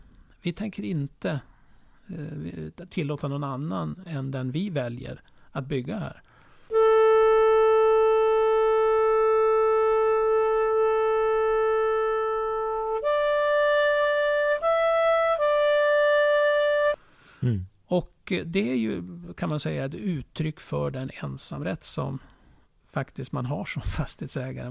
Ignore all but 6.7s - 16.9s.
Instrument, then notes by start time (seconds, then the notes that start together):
clarinet
6.70 A4
13.02 D5
14.60 E5
15.38 D5